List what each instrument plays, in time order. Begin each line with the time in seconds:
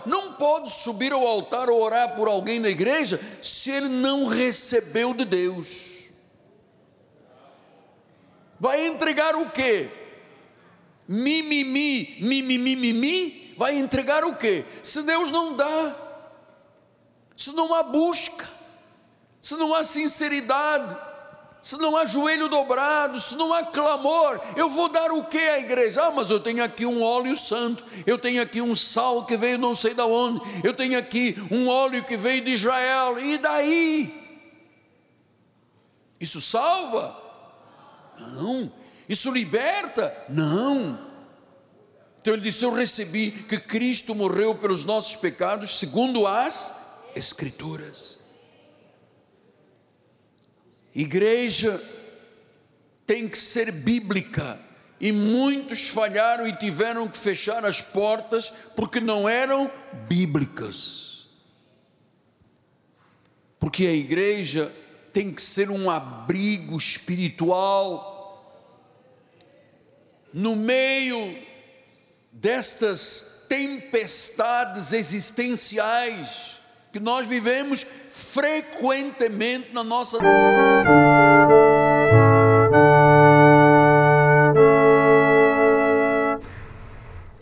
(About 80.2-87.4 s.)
80.20 tuba G3, trombone D4, horn A#4, trumpet G5
80.55 trombone C#4
80.84 tuba D3, trombone D4, horn A4, trumpet F5
81.16 horn G#4
81.46 tuba A3, horn A4, trumpet E5
82.09 tuba A2, trombone C#4
82.69 tuba D3, trombone D4, trumpet F#5
84.53 tuba A3, trombone C#4, trumpet E5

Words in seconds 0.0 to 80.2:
não pode subir ao altar ou orar por alguém na igreja se ele não recebeu de Deus. Vai entregar o quê? Mimimi, mimimi, mimimi, vai entregar o quê? Se Deus não dá, se não há busca, se não há sinceridade, se não há joelho dobrado, se não há clamor, eu vou dar o que à igreja? Ah, mas eu tenho aqui um óleo santo, eu tenho aqui um sal que veio não sei de onde, eu tenho aqui um óleo que veio de Israel, e daí? Isso salva? Não. Isso liberta? Não. Então ele disse: Eu recebi que Cristo morreu pelos nossos pecados, segundo as Escrituras. Igreja tem que ser bíblica. E muitos falharam e tiveram que fechar as portas porque não eram bíblicas. Porque a igreja tem que ser um abrigo espiritual. No meio destas tempestades existenciais que nós vivemos, frequentemente na nossa